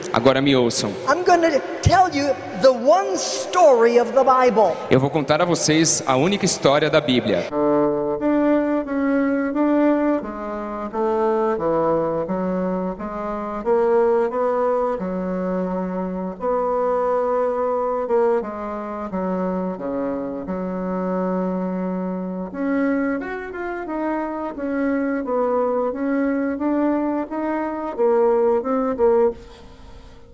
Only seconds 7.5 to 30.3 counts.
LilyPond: \new Staff \with { instrumentName = "bassoon" } { \time 4/4 \tempo 4 = 88 d4 d'4 cis'4 d'4 | gis4 a4 e4 fis4 | gis4 ais4 b4 fis4~ | fis4 b2~ b8 ais8 |
gis4 fis4 cis4 fis4~ | fis2 cis'4 fis'8 f'8 | dis'4 cis'4 b4 cis'4 | d'4 dis'4 ais4 c'8 ais8 | }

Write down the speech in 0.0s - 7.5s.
Agora me ouçam. I'm going to tell you the one story of the Bible. Eu vou contar a vocês a única história da Bíblia.